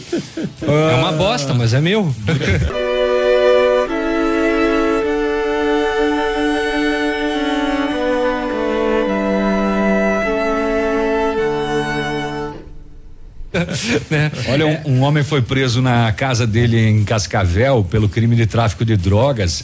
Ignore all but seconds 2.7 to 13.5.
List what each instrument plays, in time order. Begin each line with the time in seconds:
2.70 cello B3, viola F#4, violin B4 D5
3.87 cello C#4, viola E4, violin A4 E5
5.02 viola D4, cello D4, violin F#5
7.33 cello C#4
7.91 cello B3, violin B4
8.52 cello A3
9.06 cello G3, violin E5
10.23 cello A3, viola C#4, violin A4
11.37 cello D3, viola A3, violin F#5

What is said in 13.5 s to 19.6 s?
né? Olha, um, um, homem foi preso na casa dele em Cascavel pelo crime de tráfico de drogas.